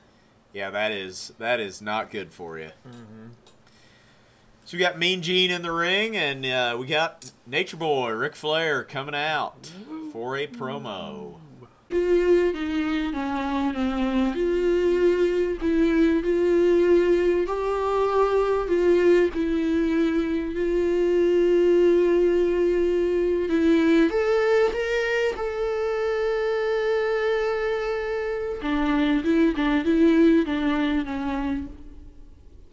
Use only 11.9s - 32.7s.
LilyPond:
\new Staff \with { instrumentName = "viola" } { \time 4/4 \tempo 4 = 97 f'4 dis'4 cis'4 c'4 | f'2 e'4 f'4~ | f'4 g'2 f'4 | e'2 f'2~ |
f'2~ f'8. e'4 a'16~ | a'8. ais'4 a'2~ a'16~ | a'2. d'4 | e'8 d'8 e'4 d'4 cis'4 | }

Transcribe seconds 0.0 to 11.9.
Yeah, that is that is not good for you. Mm-hmm. So we got Mean Gene in the ring, and uh, we got Nature Boy Ric Flair coming out for a promo.